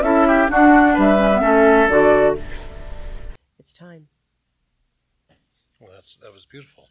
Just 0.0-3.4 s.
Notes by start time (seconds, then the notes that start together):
0.00 C#4 E4 A4 E5
0.27 G4
0.47 D4 F#4 F#5
0.94 G3 B4 E5
1.17 C#4
1.33 B3
1.41 A3 C#4 A4
1.89 D3 F#4 D5